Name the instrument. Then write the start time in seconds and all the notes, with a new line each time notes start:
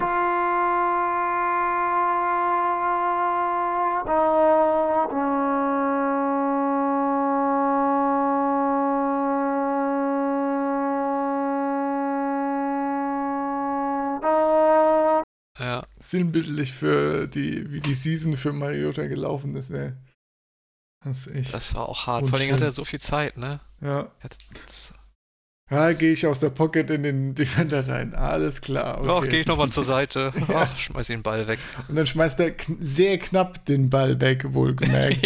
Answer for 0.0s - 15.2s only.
trombone
0.00 F4
4.07 D#4
5.10 C#4
14.22 D#4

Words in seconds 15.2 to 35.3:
ja. Sinnbildlich für die, wie die Season für Mariota gelaufen ist, ey. Das ist echt. Das war auch hart. Vor allem hat er so viel Zeit, ne? Ja. Ja, gehe ich aus der Pocket in den Defender rein. Alles klar. Okay. Ach, gehe ich nochmal zur Seite. ja. Ach, schmeiß den Ball weg. Und dann schmeißt er kn sehr knapp den Ball weg, wohlgemerkt.